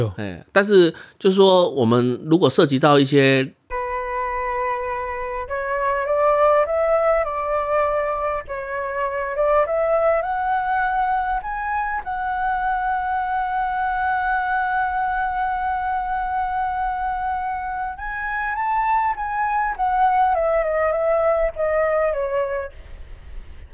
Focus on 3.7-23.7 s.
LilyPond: \new Staff \with { instrumentName = "flute" } { \time 4/4 \tempo 4 = 101 b'2. cis''4 | d''4 e''4 d''2 | cis''4. d''8 e''4 fis''4~ | fis''4 gis''4 fis''2~ |
fis''1~ | fis''1 | gis''4 a''4 gis''4 fis''4 | e''8 dis''8 e''4 dis''4 cis''4 | }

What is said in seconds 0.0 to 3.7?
哎，但是就是说，我们如果涉及到一些，